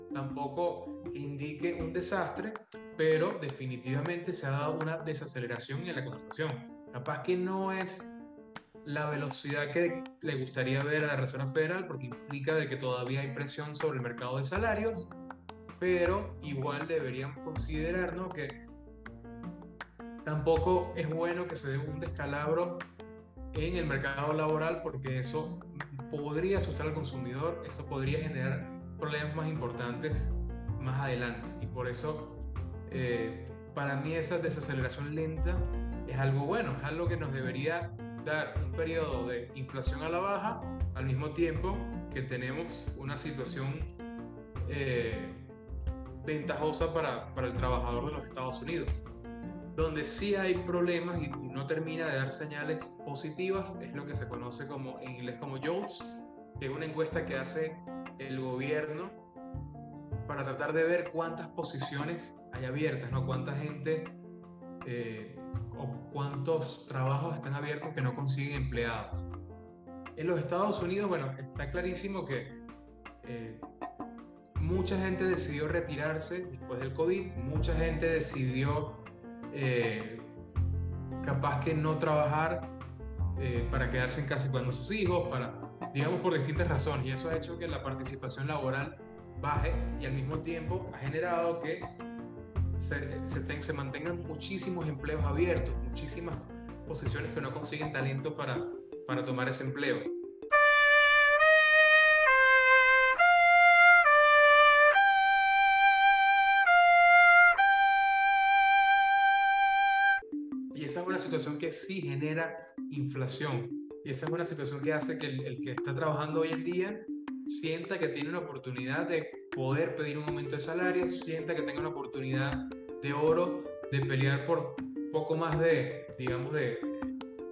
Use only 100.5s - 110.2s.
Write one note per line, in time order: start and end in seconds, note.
100.51 101.38 D5
101.38 102.26 D#5
102.26 103.14 C5
103.18 104.04 F5
104.04 104.92 D5
104.94 106.65 G5
106.65 107.53 F5
107.57 110.22 G5